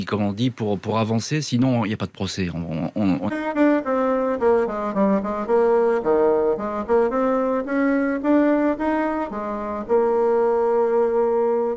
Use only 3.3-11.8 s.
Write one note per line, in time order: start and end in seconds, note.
3.30 3.54 D#4
3.54 3.82 D4
3.84 4.39 C4
4.39 4.66 A#3
4.66 4.94 G#3
4.94 5.21 G3
5.22 5.47 G#3
5.47 6.01 A#3
6.02 6.57 D#3
6.57 6.84 G#3
6.87 7.09 A#3
7.09 7.64 C4
7.65 8.20 C#4
8.22 8.77 D4
8.78 9.30 D#4
9.30 9.85 G#3
9.88 11.77 A#3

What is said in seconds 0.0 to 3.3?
comme on dit, pour, pour avancer, sinon il n'y a pas de procès, on